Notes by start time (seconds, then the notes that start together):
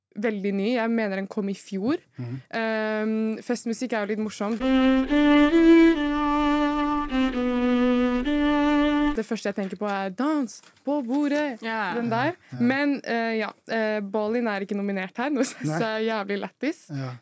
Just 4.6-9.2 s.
4.60 C4
5.09 D4
5.51 E4
5.95 D4
7.09 C4
7.33 B3
8.24 D4